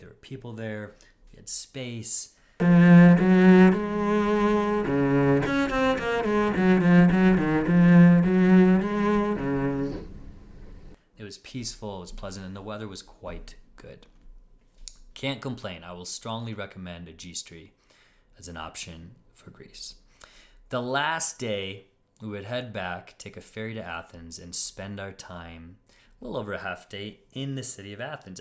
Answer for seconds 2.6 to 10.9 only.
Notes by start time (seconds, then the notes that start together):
2.60 F3
3.19 F#3
3.72 G#3
4.86 C#3
5.46 C#4
5.69 C4
5.98 A#3
6.24 G#3
6.56 F#3
6.81 F3
7.11 F#3
7.37 D#3
7.67 F3
8.24 F#3
8.80 G#3
9.36 C#3